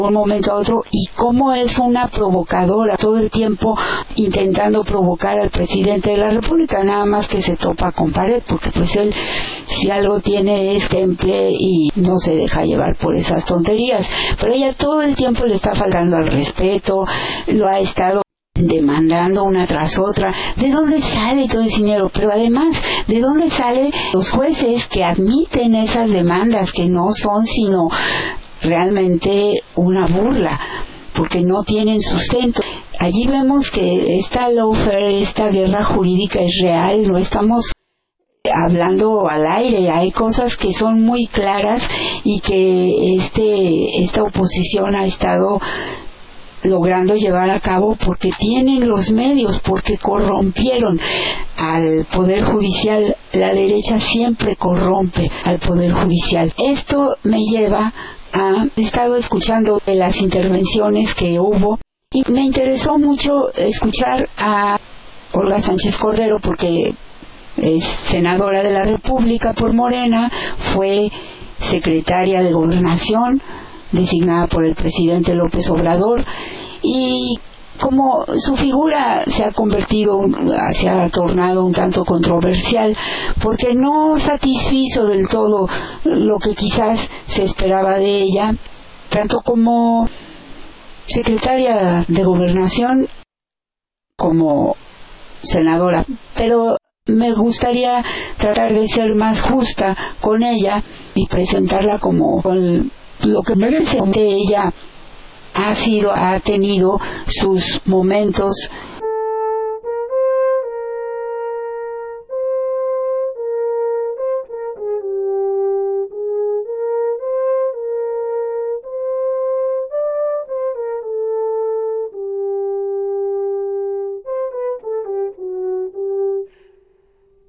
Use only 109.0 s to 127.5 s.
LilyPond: \new Staff \with { instrumentName = "horn" } { \time 4/4 \tempo 4 = 110 a'4. ais'8 c''4 ais'4~ | ais'2 c''2 | ais'4. c''8 ais'8 gis'8 g'4~ | g'4 gis'4 ais'4 c''4 |
ais'2 c''2 | d''4 c''8 ais'8 a'2 | g'1 | c''8 b'8 a'8 g'8 fis'4 g'4 | }